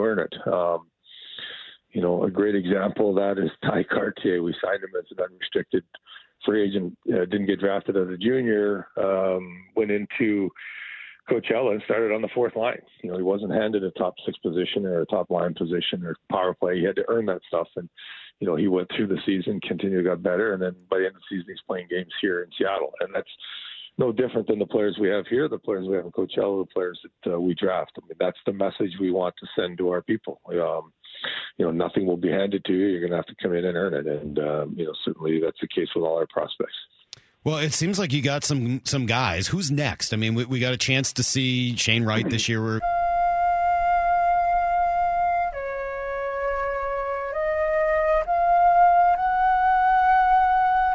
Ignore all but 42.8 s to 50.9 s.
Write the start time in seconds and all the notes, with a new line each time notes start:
42.80 F5
45.52 C#5
47.32 D#5
48.25 F5
49.16 F#5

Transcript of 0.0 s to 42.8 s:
earn it. Um, you know, a great example of that is Tye Kartye. We signed him as an unrestricted free agent, uh, didn't get drafted as a junior, um, went into Coachella and started on the fourth line. You know, he wasn't handed a top six position or a top line position or power play. He had to earn that stuff. And, you know, he went through the season, continued, to got better. And then by the end of the season, he's playing games here in Seattle. And that's no different than the players we have here, the players we have in Coachella, the players that uh, we draft. I mean, that's the message we want to send to our people. Um, you know, nothing will be handed to you. You're going to have to come in and earn it. And, um, you know, certainly that's the case with all our prospects. Well, it seems like you got some some guys. Who's next? I mean, we, we got a chance to see Shane Wright this year